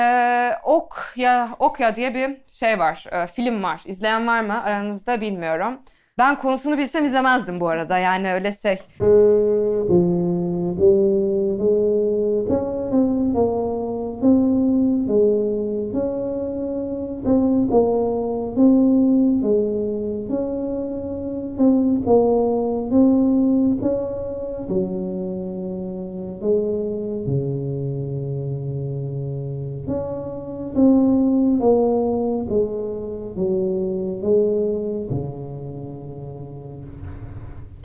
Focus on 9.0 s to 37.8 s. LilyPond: \new Staff \with { instrumentName = "tuba" } { \time 4/4 \tempo 4 = 69 gis4 f4 g4 gis4 | cis'8 c'8 ais4 c'4 gis4 | cis'4. c'8 ais4 c'4 | gis4 cis'4. c'8 ais4 |
c'4 cis'4 fis2 | gis4 cis2. | cis'4 c'4 ais4 gis4 | fis4 gis4 cis2 | }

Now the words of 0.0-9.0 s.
E, Okya Okya diye bir şey var, e, film var. İzleyen var mı aranızda bilmiyorum. Ben konusunu bilsem izlemezdim bu arada. Yani öyle şey